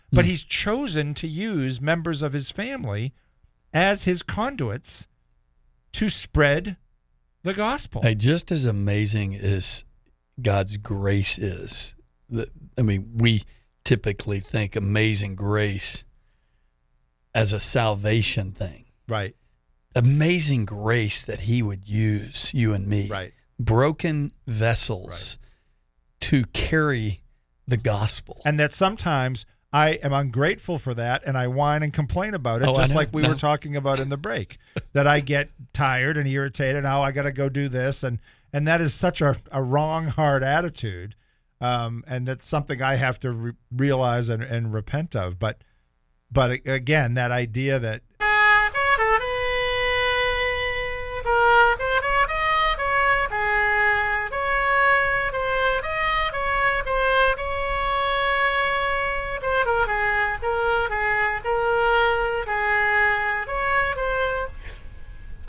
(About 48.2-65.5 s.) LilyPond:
\new Staff \with { instrumentName = "oboe" } { \time 4/4 \tempo 4 = 118 gis'4 cis''8 a'8 b'2~ | b'2 ais'4 c''8 cis''8 | dis''4 cis''4 gis'2 | cis''2 c''4 dis''4 |
cis''4 c''4 cis''2~ | cis''2 c''8 ais'8 gis'4 | ais'4 gis'4 ais'2 | gis'2 cis''4 c''4 | }